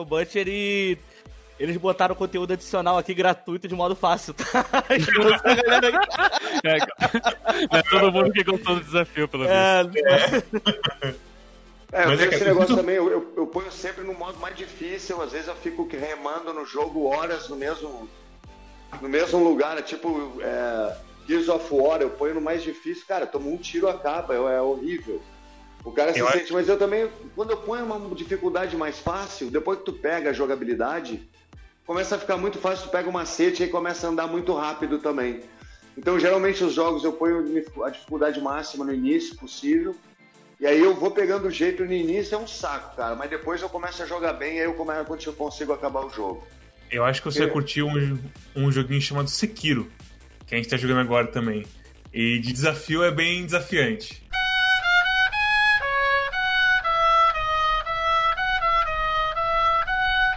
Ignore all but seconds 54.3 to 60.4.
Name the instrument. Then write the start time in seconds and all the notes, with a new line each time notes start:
oboe
54.32 F#5
54.82 F5
55.03 F#5
55.32 G#5
55.80 C#5
56.32 F#5
56.83 E5
57.33 D#5
57.85 E5
58.36 F#5
58.60 E5
58.85 D#5
59.35 E5
59.86 F#5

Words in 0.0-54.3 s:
o Butcher e eles botaram conteúdo adicional aqui gratuito de modo fácil, tá? é, é todo mundo que gostou do desafio, pelo é, menos. É, é, Mas é esse negócio também, eu, eu, eu, ponho sempre no modo mais difícil, às vezes eu fico remando no jogo horas no mesmo, no mesmo lugar, né? tipo é, Gears of War, eu ponho no mais difícil, cara, toma um tiro acaba, é, é horrível. O cara se eu sente, acho... mas eu também, quando eu ponho uma dificuldade mais fácil, depois que tu pega a jogabilidade, começa a ficar muito fácil, tu pega o macete e começa a andar muito rápido também. Então, geralmente, os jogos eu ponho a dificuldade máxima no início possível. E aí eu vou pegando o jeito no início, é um saco, cara. Mas depois eu começo a jogar bem e aí eu, começo, eu consigo acabar o jogo. Eu acho que você vai curtir um, um joguinho chamado Sekiro, que a gente tá jogando agora também. E de desafio é bem desafiante.